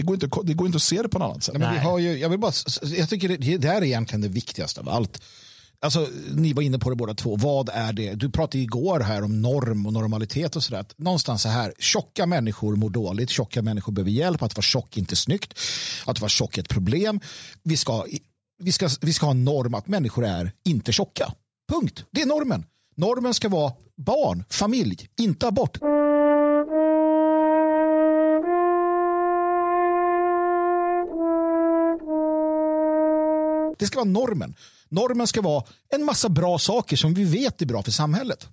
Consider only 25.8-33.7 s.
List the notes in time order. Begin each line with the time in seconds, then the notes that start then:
25.82 D4
26.67 D#4
28.42 F4
31.10 E4
31.98 D#4